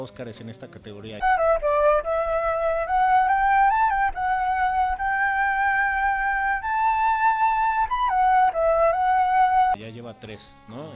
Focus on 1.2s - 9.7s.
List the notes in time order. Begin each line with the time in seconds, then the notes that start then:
1.20 F#5
1.37 E5
1.61 D5
2.03 E5
2.86 F#5
3.28 G5
3.70 A5
3.90 G5
4.14 F#5
4.98 G5
6.62 A5
7.89 B5
8.09 F#5
8.53 E5
8.92 F#5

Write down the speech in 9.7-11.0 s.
ya lleva tres, ¿no?